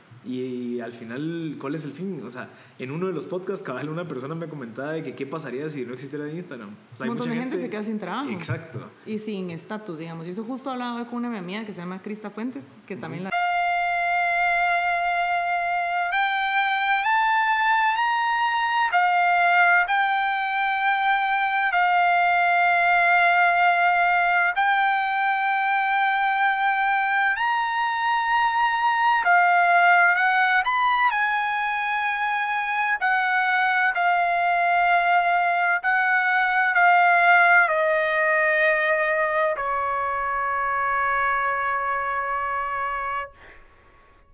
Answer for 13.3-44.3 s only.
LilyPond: \new Staff \with { instrumentName = "trumpet" } { \time 4/4 \tempo 4 = 64 f''2. g''4 | a''4 ais''4 f''4 g''4~ | g''4 f''2. | g''2. ais''4~ |
ais''4 f''4 fis''8 b''8 gis''4~ | gis''4 fis''4 f''2 | fis''4 f''4 dis''2 | cis''1 | }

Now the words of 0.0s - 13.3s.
Y, al final, ¿cuál es el fin? O sea, en uno de los podcasts, cabal, una persona me comentaba de que qué pasaría si no existiera Instagram. O sea, Un montón de gente, se queda sin trabajo. Exacto. Y sin estatus, digamos. Y eso justo hablaba con una amiga que se llama Crista Fuentes, que también la